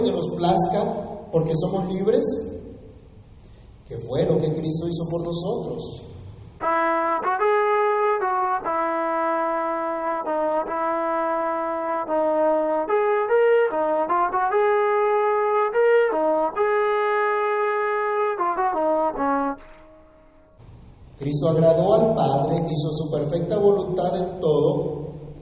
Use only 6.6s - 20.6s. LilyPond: \new Staff \with { instrumentName = "trombone" } { \time 4/4 \tempo 4 = 148 e'4. fis'8 gis'2 | fis'4 e'2.~ | e'4 dis'4 e'2~ | e'4. dis'2 gis'8~ |
gis'8 ais'4 dis'4 f'8 fis'8 gis'8~ | gis'2~ gis'8 ais'4 dis'8~ | dis'8 gis'2.~ gis'8~ | gis'4 f'8 fis'8 dis'4 cis'4 | }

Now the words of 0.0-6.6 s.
que nos plazca, porque somos libres, que fue lo que Cristo hizo por nosotros.